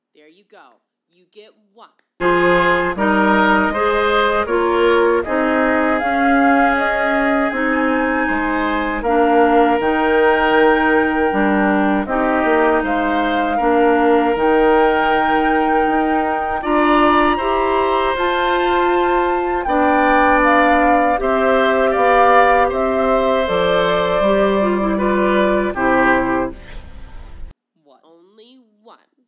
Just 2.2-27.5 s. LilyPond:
<<
  \new Staff \with { instrumentName = "flute" } { \time 4/4 \tempo 4 = 79 c''4 dis''2 cis''4 | dis''4 f''4 dis''4 gis''4~ | gis''4 f''4 g''2~ | g''4 dis''4 f''2 |
g''2. ais''4~ | ais''4 a''2 g''4 | f''4 e''4 f''4 e''4 | d''2. c''4 | }
  \new Staff \with { instrumentName = "oboe" } { \time 4/4 gis'4 ais'4 c''4 ais'4 | gis'1 | c''4 ais'2.~ | ais'4 g'4 c''4 ais'4~ |
ais'2. d''4 | c''2. d''4~ | d''4 c''4 d''4 c''4~ | c''2 b'4 g'4 | }
  \new Staff \with { instrumentName = "clarinet" } { \time 4/4 f'4 dis'4 gis'4 f'4 | dis'4 cis'2 dis'4~ | dis'4 d'4 dis'2 | d'4 dis'2 d'4 |
dis'2. f'4 | g'4 f'2 d'4~ | d'4 g'2. | a'4 g'8 f'16 e'16 f'4 e'4 | }
  \new Staff \with { instrumentName = "bassoon" } { \time 4/4 f4 g4 gis4 ais4 | c'4 cis'2 c'4 | gis4 ais4 dis2 | g4 c'8 ais8 gis4 ais4 |
dis2 dis'4 d'4 | e'4 f'2 b4~ | b4 c'4 b4 c'4 | f4 g2 c4 | }
>>